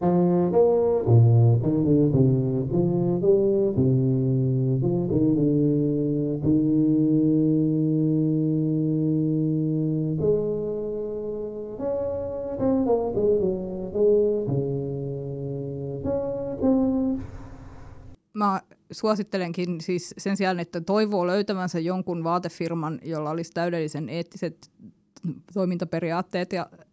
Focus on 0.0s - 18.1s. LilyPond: \new Staff \with { instrumentName = "tuba" } { \time 4/4 \tempo 4 = 112 f4 ais4 ais,4 dis8 d8 | c4 f4 g4 c4~ | c4 f8 dis8 d2 | dis1~ |
dis2. gis4~ | gis2 cis'4. c'8 | ais8 gis8 fis4 gis4 cis4~ | cis2 cis'4 c'4 | }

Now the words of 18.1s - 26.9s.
mä suosittelenkin siis sen sijaan, että toivoo löytävänsä jonkun vaatefirman, jolla olisi täydellisen eettiset toimintaperiaatteet ja